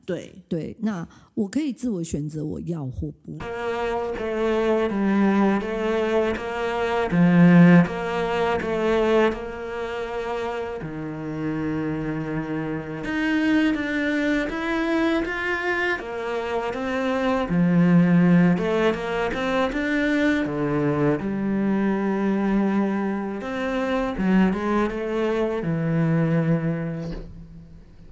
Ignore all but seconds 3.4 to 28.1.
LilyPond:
\new Staff \with { instrumentName = "cello" } { \time 4/4 \tempo 4 = 81 ais4 a4 g4 a4 | ais4 f4 ais4 a4 | ais2 dis2~ | dis4 dis'4 d'4 e'4 |
f'4 ais4 c'4 f4~ | f8 a8 ais8 c'8 d'4 d4 | g2. c'4 | fis8 gis8 a4 e2 | }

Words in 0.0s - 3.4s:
对。对，那我可以自我选择我要或不要。